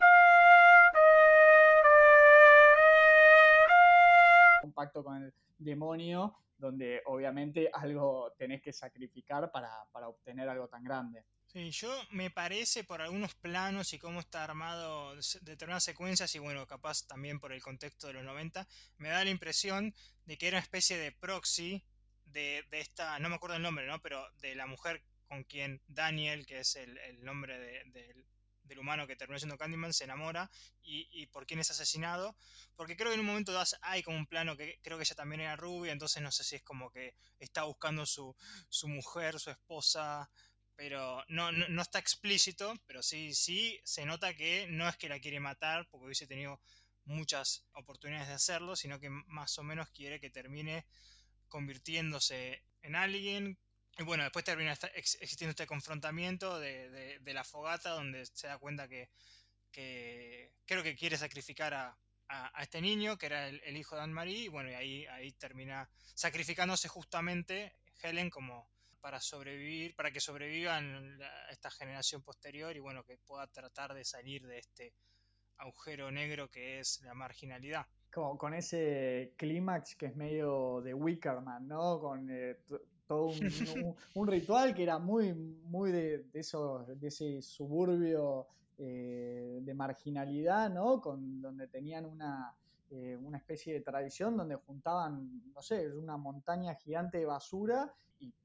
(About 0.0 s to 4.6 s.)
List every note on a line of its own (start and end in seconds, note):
0.00 0.92 F5
0.94 1.83 D#5
1.83 2.75 D5
2.75 3.67 D#5
3.68 4.60 F5